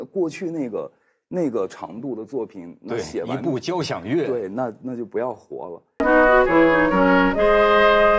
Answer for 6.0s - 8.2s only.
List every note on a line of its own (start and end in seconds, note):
6.00 6.46 B3
6.00 6.25 D#4
6.00 6.44 F#4
6.00 6.44 D#5
6.28 6.48 F#4
6.44 6.91 E3
6.44 6.70 E4
6.44 6.88 G#4
6.44 7.33 C#5
6.70 6.91 D#4
6.90 7.34 F#3
6.90 7.35 C#4
6.90 7.34 A#4
7.33 8.19 G#3
7.33 8.19 G#4
7.33 8.19 C5
7.33 8.19 D#5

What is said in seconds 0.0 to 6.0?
那过去那个那个长度的作品，那写完一部交响乐，对，那那就不要活了。